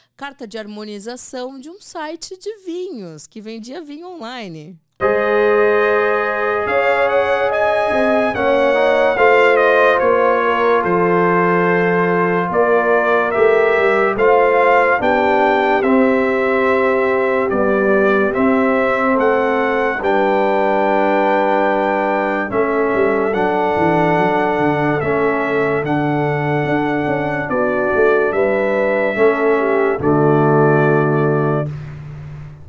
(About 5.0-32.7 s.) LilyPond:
<<
  \new Staff \with { instrumentName = "trumpet" } { \time 4/4 \tempo 4 = 72 dis''2 f''8 fis''8 gis''4 | fis''4 f''8 dis''8 cis''4 c''4~ | c''4 d''4 e''4 f''4 | g''4 e''2 d''4 |
e''4 fis''4 g''2~ | g''4 e''4 fis''2 | e''4 fis''2 d''4 | e''2 d''2 | }
  \new Staff \with { instrumentName = "horn" } { \time 4/4 c''2 cis''4 dis''4 | cis''4 c''4. ais'8 a'4~ | a'4 ais'2 c''4 | g'1~ |
g'4 a'4 b'2~ | b'4 a'2.~ | a'2. fis'4 | b'4 a'8 g'8 fis'2 | }
  \new Staff \with { instrumentName = "trombone" } { \time 4/4 gis'1 | cis'8 dis'8 f'2.~ | f'2 g'4 f'4 | d'4 c'2 g4 |
c'2 d'2~ | d'4 cis'4 d'2 | cis'4 d'2.~ | d'4 cis'4 a2 | }
  \new Staff \with { instrumentName = "tuba" } { \time 4/4 gis2 cis'4. c'8 | ais4 a4 ais4 f4~ | f4 ais4 a8 g8 a4 | b4 c'2 b4 |
c'4 a4 g2~ | g4 a8 g8 fis8 e8 fis8 d8 | a4 d4 d'8 cis'8 b8 a8 | g4 a4 d2 | }
>>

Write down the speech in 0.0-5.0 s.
carta de harmonização de um site de vinhos que vendia vinho online.